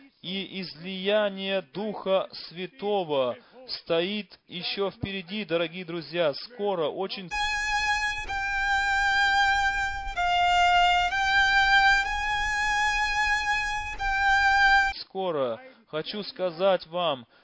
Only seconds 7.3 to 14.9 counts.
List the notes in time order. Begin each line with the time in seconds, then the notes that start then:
7.30 G#5
8.27 G5
10.15 F5
11.11 G5
12.04 G#5
13.98 G5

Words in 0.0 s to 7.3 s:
и излияние Духа Святого стоит еще впереди, дорогие друзья, скоро, очень